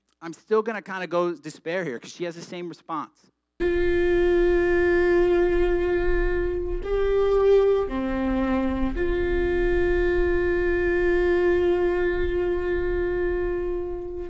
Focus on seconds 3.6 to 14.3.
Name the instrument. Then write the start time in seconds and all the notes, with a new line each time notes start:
viola
3.60 F4
6.83 G4
7.88 C4
8.95 F4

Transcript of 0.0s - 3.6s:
I'm still going to kind of go despair here because she has the same response.